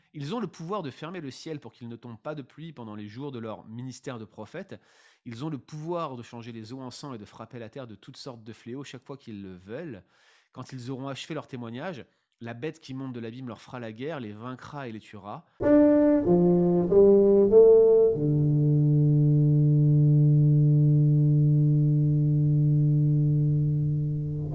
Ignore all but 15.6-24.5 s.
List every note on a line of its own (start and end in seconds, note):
15.62 16.25 D4
16.25 16.89 F3
16.89 17.50 G3
17.50 18.14 A3
18.14 24.52 D3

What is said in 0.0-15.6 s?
Ils ont le pouvoir de fermer le ciel pour qu'il ne tombe pas de pluie pendant les jours de leur ministère de prophète. Ils ont le pouvoir de changer les eaux en sang et de frapper la terre de toutes sortes de fléaux chaque fois qu'ils le veulent. Quand ils auront achevé leur témoignage, la bête qui monte de l'abîme leur fera la guerre, les vaincra et les tuera.